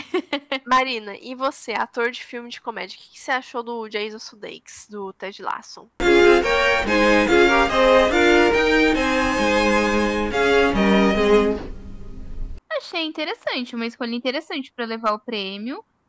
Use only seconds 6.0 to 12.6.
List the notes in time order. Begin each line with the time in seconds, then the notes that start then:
6.00 C#4 F4 G#4 F5
6.25 C4
6.41 A#3 A#4 C#5 G5
6.85 G#3 D#4 C5 G#5
7.27 C#4 F4 G#4 F5
7.47 G4 A#4
7.68 C4 G#4 C5 D#5
8.09 D4 F4 A#4 F5
8.53 D#4 G5
8.94 C4 C5 G#5
9.38 G#3
10.31 C#4 G#4 F5
10.73 G3 A#4 D#5
11.14 G#3 C4 G#4